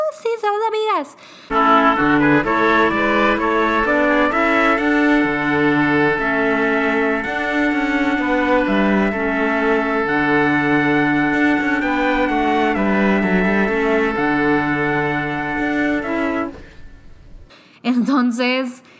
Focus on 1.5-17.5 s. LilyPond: <<
  \new Staff \with { instrumentName = "trumpet" } { \time 4/4 \tempo 4 = 128 a'4. b'8 cis''4 d''4 | cis''4 d''4 e''4 fis''4~ | fis''2 e''2~ | e''16 fis''2. e''8.~ |
e''2~ e''16 fis''4.~ fis''16~ | fis''2 g''4 fis''4 | e''2. fis''4~ | fis''2. e''4 | }
  \new Staff \with { instrumentName = "oboe" } { \time 4/4 e'4 fis'8 gis'8 a'4 b'4 | a'4. gis'8 a'2~ | a'1~ | a'2~ a'16 b'4.~ b'16~ |
b'16 a'2.~ a'8.~ | a'2 b'4 fis'4 | b'4 a'2.~ | a'1 | }
  \new Staff \with { instrumentName = "clarinet" } { \time 4/4 cis'4 d'4 e'2~ | e'4 d'4 e'4 d'4~ | d'2 cis'2~ | cis'16 d'2.~ d'8.~ |
d'16 cis'2 d'4.~ d'16~ | d'1~ | d'2 cis'4 d'4~ | d'2. e'4 | }
  \new Staff \with { instrumentName = "cello" } { \time 4/4 a4 d4 a4 gis4 | a4 b4 cis'4 d'4 | d2 a2~ | a16 d'4 cis'4 b4 g8.~ |
g16 a2 d4.~ d16~ | d4 d'8 cis'8 b4 a4 | g4 fis8 g8 a4 d4~ | d2 d'4 cis'4 | }
>>